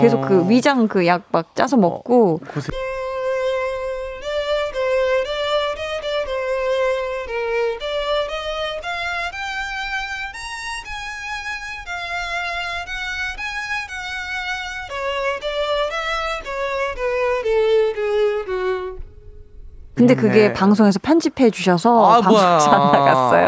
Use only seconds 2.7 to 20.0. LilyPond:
\new Staff \with { instrumentName = "violin" } { \time 4/4 \tempo 4 = 118 c''2. d''4 | c''4 d''4 dis''8 d''8 c''4~ | c''4 ais'4 d''4 dis''4 | f''4 g''2 ais''4 |
gis''2 f''2 | fis''4 gis''4 fis''2 | cis''4 d''4 e''4 cis''4 | b'4 a'4 gis'4 fis'4 | }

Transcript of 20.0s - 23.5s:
근데 그게 방송에서 편집해 주셔서 방송에서 안 나갔어요.